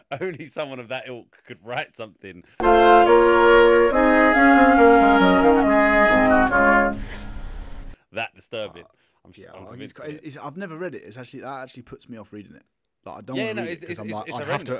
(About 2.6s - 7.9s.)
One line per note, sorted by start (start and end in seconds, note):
2.60 3.04 A3
2.60 3.89 F4
2.60 3.05 C5
2.60 3.06 F5
3.06 3.90 A#3
3.06 3.93 A#4
3.06 3.91 C#5
3.90 4.33 C4
3.90 4.33 D#4
3.90 4.77 G#4
3.90 4.33 D#5
4.33 6.06 C#4
4.33 4.55 C#4
4.33 5.20 F5
4.55 4.76 C4
4.77 4.99 A#3
4.77 5.63 A#4
5.00 5.19 G#3
5.19 5.41 F#3
5.19 5.42 D#5
5.41 5.63 D#3
5.41 5.52 F5
5.55 5.61 F#5
5.61 6.07 G#3
5.61 6.47 D#5
5.68 6.30 G#4
6.08 6.49 G#2
6.08 6.51 C4
6.30 6.50 F#4
6.49 6.92 C#3
6.49 6.94 G#3
6.49 6.93 F4
6.49 6.92 C#5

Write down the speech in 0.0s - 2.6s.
only someone of that ilk could write something